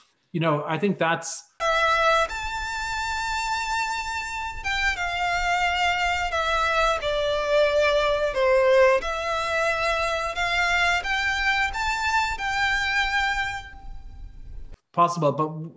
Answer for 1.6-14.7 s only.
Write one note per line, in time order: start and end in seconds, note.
1.60 2.27 E5
2.29 4.63 A5
4.63 4.96 G5
4.96 6.31 F5
6.31 6.98 E5
7.01 8.34 D5
8.34 9.01 C5
9.01 10.35 E5
10.35 11.02 F5
11.03 11.71 G5
11.73 12.38 A5
12.38 13.73 G5